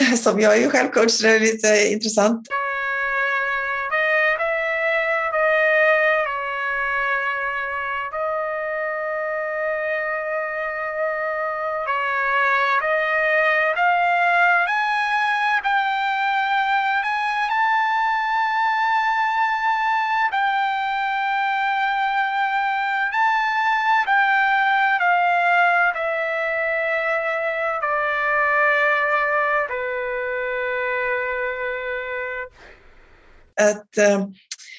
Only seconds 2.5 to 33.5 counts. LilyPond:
\new Staff \with { instrumentName = "trumpet" } { \time 4/4 \tempo 4 = 64 cis''4. dis''8 e''4 dis''4 | cis''2 dis''2~ | dis''2 cis''4 dis''4 | f''4 gis''4 g''4. gis''8 |
a''2. g''4~ | g''2 a''4 g''4 | f''4 e''2 d''4~ | d''4 b'2. | }